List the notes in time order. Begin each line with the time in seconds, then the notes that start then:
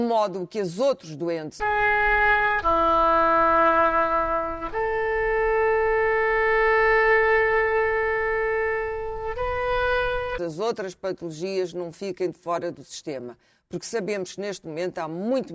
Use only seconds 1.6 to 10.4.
1.60 G#4
2.63 E4
4.72 A4
9.36 B4